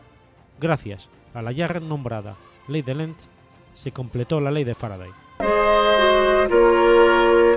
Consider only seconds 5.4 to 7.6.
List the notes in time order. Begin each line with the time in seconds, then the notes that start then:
5.40 G#3 G#4 C5 D#5
5.97 F#4
6.48 A#3 F4 A#4 C#5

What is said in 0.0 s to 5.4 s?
Gracias a la ya nombrada ley de Lenz, se completó la ley de Faraday,